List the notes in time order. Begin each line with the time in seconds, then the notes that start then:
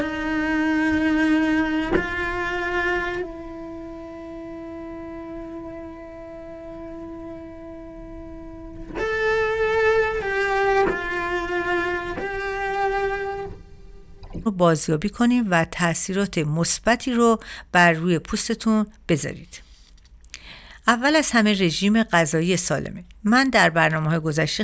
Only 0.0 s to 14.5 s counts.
0.00 D#4
1.96 F4
3.21 E4
8.98 A4
10.21 G4
10.89 F4
12.18 G4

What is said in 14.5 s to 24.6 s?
رو بازیابی کنین و تاثیرات مثبتی رو بر روی پوستتون بذارید. اول از همه رژیم غذایی سالمه. من در برنامه های گذشته